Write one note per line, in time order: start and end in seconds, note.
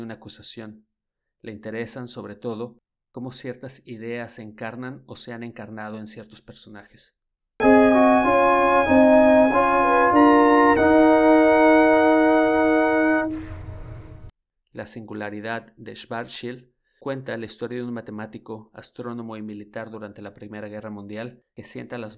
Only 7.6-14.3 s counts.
7.60 8.24 C4
7.60 7.92 G#4
7.60 8.24 D#5
7.60 10.13 G#5
7.93 8.23 F#4
8.23 8.87 C#4
8.23 8.85 F4
8.23 8.87 C#5
8.85 9.50 C4
8.85 9.48 D#4
8.85 9.51 D#5
9.50 10.11 C#4
9.50 10.77 F4
9.50 9.83 C#5
9.83 10.12 B4
10.11 10.74 D4
10.11 13.28 A#4
10.11 10.76 A#5
10.76 13.29 D#4
10.76 13.30 D#4
10.76 13.28 F#5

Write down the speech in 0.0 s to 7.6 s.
una acusación. Le interesan, sobre todo, cómo ciertas ideas se encarnan o se han encarnado en ciertos personajes.